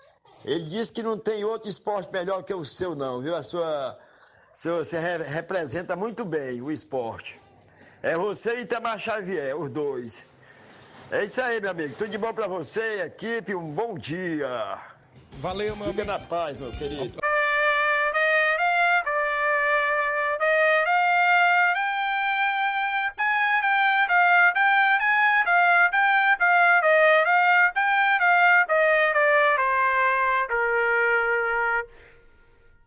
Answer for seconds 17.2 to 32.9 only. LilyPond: \new Staff \with { instrumentName = "trumpet" } { \time 4/4 \tempo 4 = 131 d''2 dis''4 f''4 | d''2. dis''4 | f''2 g''2~ | g''4 gis''4 g''4 f''4 |
g''4 gis''4 f''4 g''4 | f''4 dis''4 f''4 g''4 | f''4 dis''4 d''4 c''4~ | c''4 ais'2. | }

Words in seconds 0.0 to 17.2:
Ele disse que não tem outro esporte melhor que o seu, não, viu? A sua. seu- você re- representa muito bem o esporte. É você e Itamar Xavier, os dois. É isso aí, meu amigo. Tudo de bom pra você, equipe. Um bom dia. Valeu, meu Fica na paz, meu querido.